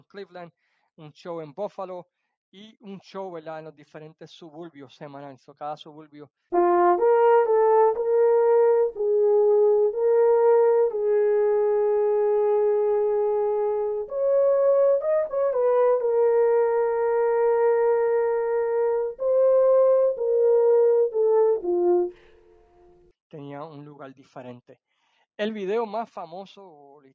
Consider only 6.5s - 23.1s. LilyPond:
\new Staff \with { instrumentName = "horn" } { \time 4/4 \tempo 4 = 123 f'4 ais'4 a'4 ais'4~ | ais'4 gis'2 ais'4~ | ais'4 gis'2.~ | gis'2.~ gis'8 cis''8~ |
cis''4. dis''8 cis''8 b'4 ais'8~ | ais'1~ | ais'2 c''2 | ais'2 a'4 f'4 | }